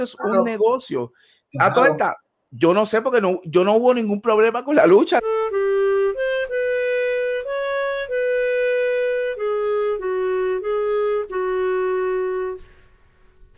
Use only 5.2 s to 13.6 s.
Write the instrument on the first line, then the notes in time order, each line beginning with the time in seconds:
clarinet
5.20 A4
5.50 G4
6.14 C5
6.49 B4
7.45 C#5
8.08 B4
9.36 G#4
9.98 F#4
10.61 G#4
11.29 F#4